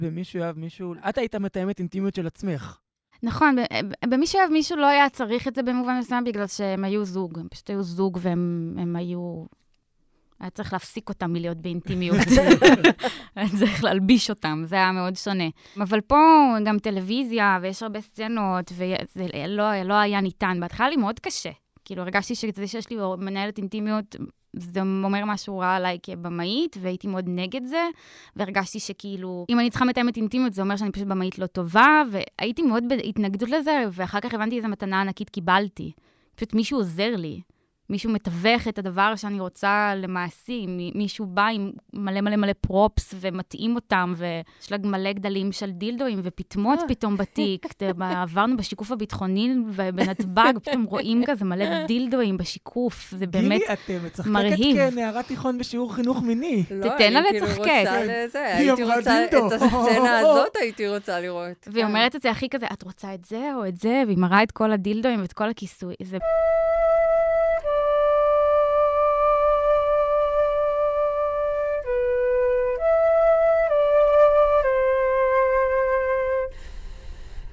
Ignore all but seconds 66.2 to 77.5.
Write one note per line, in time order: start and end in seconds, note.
66.20 67.61 E5
67.62 71.83 D5
71.83 72.77 B4
72.78 73.69 E5
73.69 74.62 D5
74.62 76.50 C5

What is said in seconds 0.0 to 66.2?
במישהו יאהב מישהו... את היית מתאמת אינטימיות של עצמך. נכון, במי שאוהב מישהו לא היה צריך את זה במובן מסוים, בגלל שהם היו זוג, הם פשוט היו זוג והם הם היו... היה צריך להפסיק אותם מלהיות באינטימיות. היה צריך להלביש אותם, זה היה מאוד שונה. אבל פה גם טלוויזיה, ויש הרבה סצנות, וזה לא, לא היה ניתן. בהתחלה לי מאוד קשה. כאילו, הרגשתי שזה שיש לי מנהלת אינטימיות, זה אומר משהו רע עליי כבמאית, והייתי מאוד נגד זה, והרגשתי שכאילו, אם אני צריכה מתאמת אינטימיות, זה אומר שאני פשוט במאית לא טובה, והייתי מאוד בהתנגדות לזה, ואחר כך הבנתי איזה מתנה ענקית קיבלתי. פשוט מישהו עוזר לי. מישהו מתווך את הדבר שאני רוצה למעשים, מישהו בא עם מלא מלא מלא פרופס ומתאים אותם, ויש לה מלא גדלים של דילדואים ופטמות פתאום בתיק. עברנו בשיקוף הביטחוני בנתב"ג, פתאום רואים כזה מלא דילדואים בשיקוף, זה באמת מרהיב. גילי, את משחקת כנערת תיכון בשיעור חינוך מיני. תתן לה לצחקק. הייתי רוצה את הסצנה הזאת, הייתי רוצה לראות. והיא אומרת את זה הכי כזה, את רוצה את זה או את זה, והיא מראה את כל הדילדואים ואת כל הכיסוי, זה